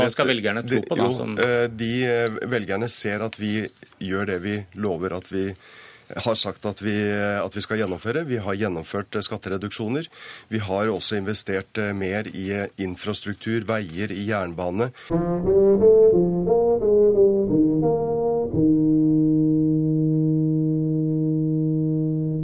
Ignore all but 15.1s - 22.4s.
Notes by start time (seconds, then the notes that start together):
15.10 F3
15.45 G3
15.79 A3
16.13 F3
16.46 A#3
16.80 G#3
17.13 G3
17.49 D#3
17.81 A#3
18.53 D#3